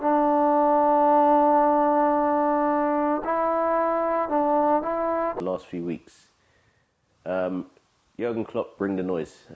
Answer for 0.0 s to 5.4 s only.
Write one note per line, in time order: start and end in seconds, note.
0.00 3.21 D4
3.24 4.29 E4
4.29 4.82 D4
4.82 5.35 E4